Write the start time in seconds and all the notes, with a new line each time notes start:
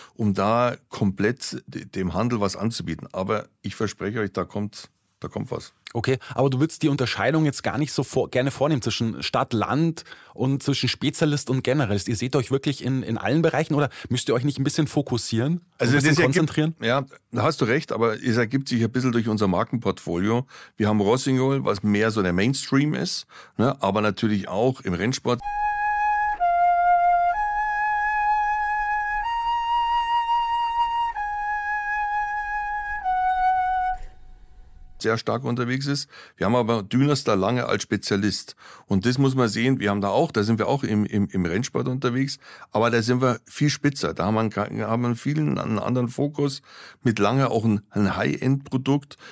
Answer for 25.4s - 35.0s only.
25.40 G#5
26.38 F5
27.33 G#5
29.22 A#5
31.14 G#5
33.01 F#5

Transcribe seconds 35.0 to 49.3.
sehr stark unterwegs ist. Wir haben aber Düners lange als Spezialist. Und das muss man sehen, wir haben da auch, da sind wir auch im, im, im Rennsport unterwegs, aber da sind wir viel spitzer. Da haben wir, haben wir vielen einen, einen anderen Fokus, mit lange auch ein, ein High-End-Produkt.